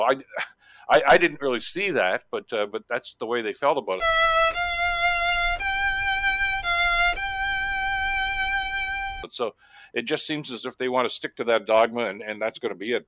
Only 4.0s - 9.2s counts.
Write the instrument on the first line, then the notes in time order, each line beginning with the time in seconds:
violin
4.00 E5
4.54 F5
5.59 G5
6.63 F5
7.15 G5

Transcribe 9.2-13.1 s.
it. So it just seems as if they want to stick to that dogma, and, and that's going to be it.